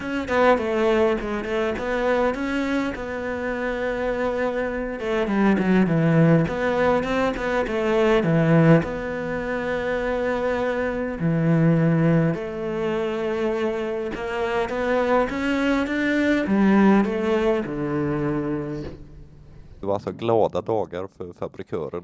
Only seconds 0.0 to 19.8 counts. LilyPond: \new Staff \with { instrumentName = "cello" } { \time 4/4 \tempo 4 = 102 cis'8 b8 a4 gis8 a8 b4 | cis'4 b2.~ | b8 a8 g8 fis8 e4 b4 | c'8 b8 a4 e4 b4~ |
b2. e4~ | e4 a2. | ais4 b4 cis'4 d'4 | g4 a4 d2 | }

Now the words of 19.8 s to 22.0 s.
var alltså glada dagar för fabrikören